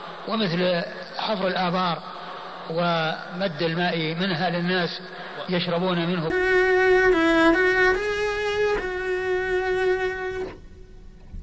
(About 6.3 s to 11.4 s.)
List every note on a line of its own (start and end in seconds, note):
6.30 7.12 F#4
7.13 7.54 E4
7.54 7.95 F#4
7.95 8.77 G#4
8.78 10.42 F#4